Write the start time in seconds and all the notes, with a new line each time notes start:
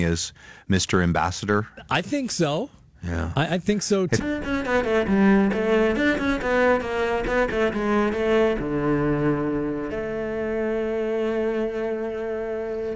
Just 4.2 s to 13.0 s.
4.20 D4
4.44 C#4
4.65 B3
4.84 A3
5.07 G3
5.53 A3
5.96 D4
6.18 C#4
6.41 B3
6.80 A#3
7.26 B3
7.51 A3
7.73 G#3
8.13 A3
8.59 D3
9.90 A3